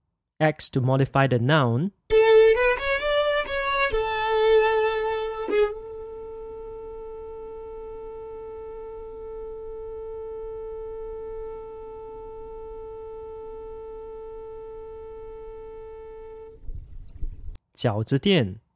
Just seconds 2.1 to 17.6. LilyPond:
\new Staff \with { instrumentName = "violin" } { \time 4/4 \tempo 4 = 133 a'4 b'8 cis''8 d''4 cis''4 | a'2.~ a'8 gis'8 | a'1~ | a'1~ |
a'1~ | a'1~ | a'1~ | a'1 | }